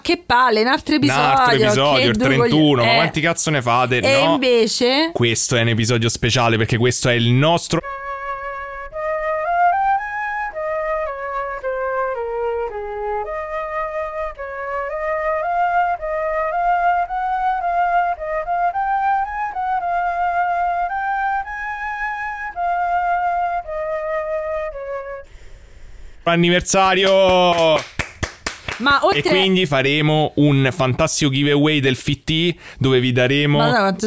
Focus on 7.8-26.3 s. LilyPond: \new Staff \with { instrumentName = "flute" } { \time 4/4 \tempo 4 = 110 cis''2 dis''4 f''8 g''8 | gis''4 dis''4 cis''4 c''4 | ais'4 gis'4 dis''2 | cis''4 dis''4 f''4 dis''4 |
f''4 fis''4 f''4 dis''8 f''8 | g''4 gis''8 fis''8 f''2 | g''4 gis''2 f''4~ | f''4 dis''2 cis''4 | }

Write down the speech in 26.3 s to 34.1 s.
anniversario. Ma oltre... E quindi faremo un fantastico giveaway del FT dove vi daremo... Ma no, quanto